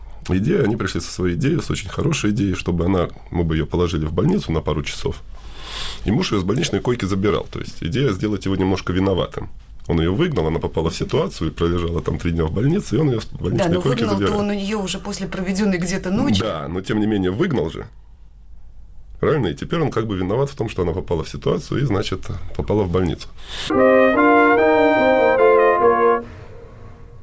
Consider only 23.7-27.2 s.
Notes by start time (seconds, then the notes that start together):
23.70 C4 G4 C5
23.77 D#5
24.12 D4 F4 A#4 F5
24.56 D#4 G5
24.75 D4
24.97 C4 C5
25.18 A#3
25.37 A3 F4 F5
25.57 D#5
25.79 A#3 A#4 C#5